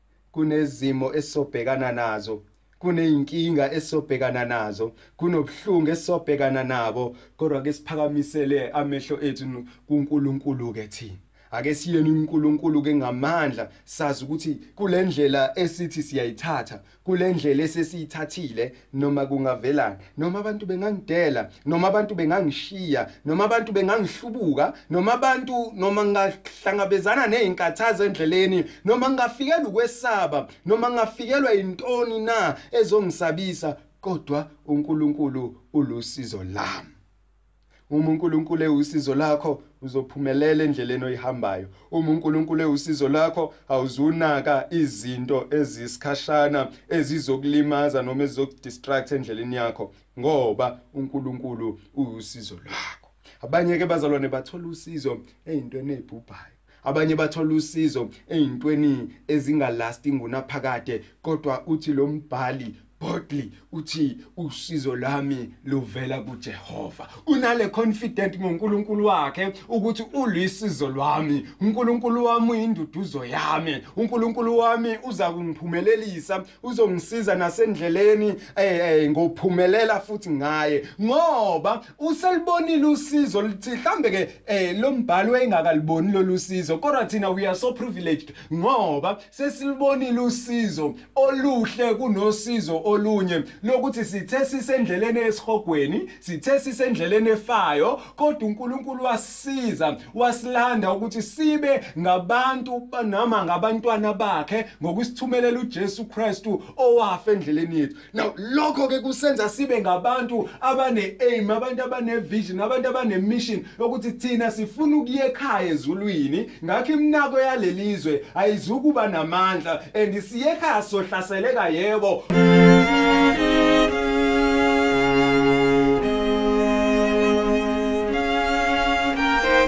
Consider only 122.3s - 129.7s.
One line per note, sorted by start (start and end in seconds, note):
122.30 122.83 F3
122.30 122.85 C4
122.30 122.85 A4
122.30 123.37 F5
122.83 123.36 A#3
122.83 123.34 C#4
122.83 123.36 A#4
123.34 123.89 C4
123.34 123.86 D#4
123.34 129.15 G#4
123.34 123.90 D#5
123.88 125.99 C#4
123.88 124.91 C#4
123.88 126.01 F5
124.91 125.96 C#3
125.99 128.12 G#3
125.99 128.07 C4
125.99 128.12 D#5
128.07 129.38 C#4
128.07 129.13 C#4
128.07 129.15 F5
129.13 129.66 A#3
129.13 129.42 A#4
129.13 129.68 G5
129.42 129.68 D#4
129.42 129.68 C5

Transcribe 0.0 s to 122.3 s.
kunezimo esobhekana nazo. Kuneyinkinga esobhekana nazo kunobuhlungu esobhekana nabo kodwa ke siphakamisele amehlo ethu kuNkulunkulu ke thina. Ake siyeni uNkulunkulu ke ngamandla sazi ukuthi kulendlela esithi siyayithatha kulendlela esesiyithathile noma kungavelana noma abantu bengangidela noma abantu bengangishiya noma abantu bengangihlubuka noma abantu noma ngahlangabezana nezinkathazo endleleni noma ngafikelwa ukwesaba noma ngafikelwa intoni na ezongisabisa kodwa uNkulunkulu ulusizo lami. Uma uNkulunkulu ewusizo lakho uzophumelela endleleni oyihambayo. Uma uNkulunkulu ewusizo lakho awuzunaka izinto ezisikhashana ezizokulimaza noma ezizokudistract endleleni yakho ngoba uNkulunkulu uwusizo lwakho. Abanye ke bazalwane bathola usizo ezintweni ezibhubhayo abanye bathola usizo ezintweni ezingalasting unaphakade kodwa uthi lo mbhali boldly uthi usizo lami luvela kuJehova. Unale confident ngoNkulunkulu wakhe ukuthi ulisizo lwami. uNkulunkulu wami uyinduduzo yami. uNkulunkulu wami uza kungiphumelelisa uzongisiza nasendleleni eh, eh ngophumelela futhi ngaye. Ngoba uselibonile usizo lithi mhlambe ke eh, lo mbhalo wayengakaliboni lolu sizo kodwa thina we are so privileged. Ngoba sesilibonile usizo oluhle kunosizo olunye lokuthi sithe sisendleleni esihogweni sithe sisendleleni efayo kodwa uNkulunkulu wasisiza wasilanda ukuthi sibe ngabantu noma ngabantwana bakhe ngokusithumelela uJesu Kristu owafa endleleni yethu. Now lokho ke kusenza sibe ngabantu abane aim abantu abane vision abantu abane mission ukuthi thina sifuna ukuye ekhaya ezulwini. Ngakho imnako yalelizwe ayizukuba namandla and siye ekhaya sohlaseleka yebo.